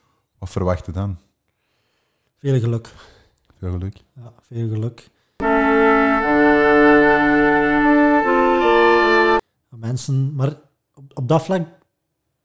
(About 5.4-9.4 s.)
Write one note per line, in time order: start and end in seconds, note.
5.40 6.22 A3
5.40 6.20 C#4
5.40 8.60 A4
5.40 6.21 E5
6.21 7.82 D3
6.21 8.23 D4
6.21 7.81 F#5
7.81 8.23 D4
7.81 9.40 A5
8.23 8.62 C4
8.23 9.40 F4
8.60 9.01 A#3
8.60 9.40 D5
9.01 9.40 A3